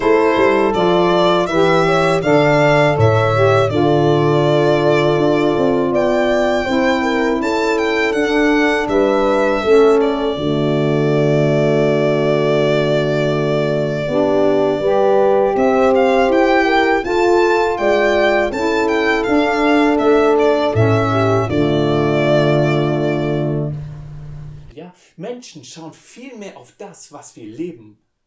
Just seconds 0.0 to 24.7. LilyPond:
<<
  \new Staff \with { instrumentName = "violin" } { \time 4/4 \tempo 4 = 81 c''4 d''4 e''4 f''4 | e''4 d''2. | g''2 a''8 g''8 fis''4 | e''4. d''2~ d''8~ |
d''1~ | d''4 e''8 f''8 g''4 a''4 | g''4 a''8 g''8 f''4 e''8 d''8 | e''4 d''2. | }
  \new Staff \with { instrumentName = "horn" } { \time 4/4 a'2 b'8 cis''8 d''4 | cis''4 a'2. | d''4 c''8 ais'8 a'2 | b'4 a'4 fis'2~ |
fis'2. g'4 | b'4 c''4. ais'8 a'4 | d''4 a'2.~ | a'8 g'8 f'2. | }
  \new Staff \with { instrumentName = "saxophone" } { \time 4/4 e'4 f'4 g'4 a'4~ | a'8 g'8 f'2.~ | f'4 e'2 d'4~ | d'4 cis'4 a2~ |
a2. d'4 | g'2. f'4~ | f'4 e'4 d'2 | cis'4 a2. | }
  \new Staff \with { instrumentName = "tuba" } { \time 4/4 a8 g8 f4 e4 d4 | a,4 d2 d'8 c'8 | b4 c'4 cis'4 d'4 | g4 a4 d2~ |
d2. b4 | g4 c'4 e'4 f'4 | gis4 cis'4 d'4 a4 | a,4 d2. | }
>>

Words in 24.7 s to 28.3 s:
ja? Menschen schauen viel mehr auf das, was wir leben,